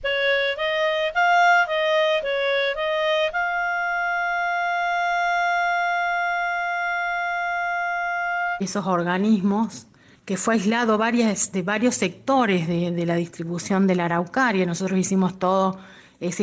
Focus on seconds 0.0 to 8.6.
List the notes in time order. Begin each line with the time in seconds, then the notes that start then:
0.03 C#5
0.57 D#5
1.14 F5
1.67 D#5
2.22 C#5
2.75 D#5
3.32 F5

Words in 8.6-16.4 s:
esos organismos que fue aislado varias, de varios sectores de, la distribución de la araucaria. Nosotros hicimos todo ese